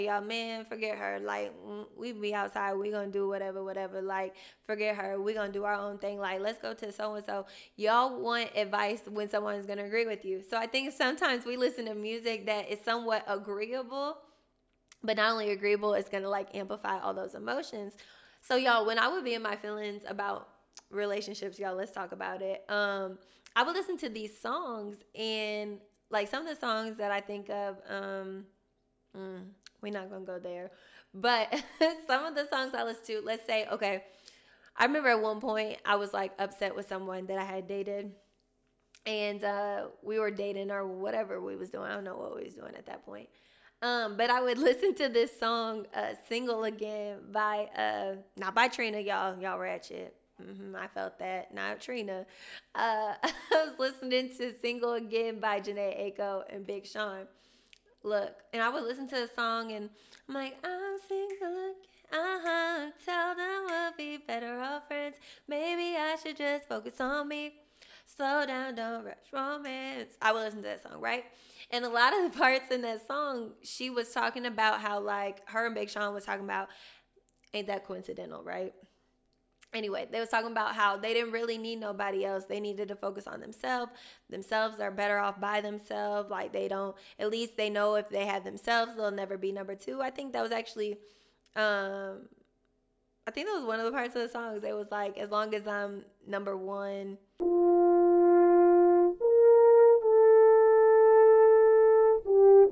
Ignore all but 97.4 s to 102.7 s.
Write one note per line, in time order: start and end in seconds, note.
97.40 99.16 F4
99.20 100.01 A#4
100.01 102.22 A4
102.24 102.69 G4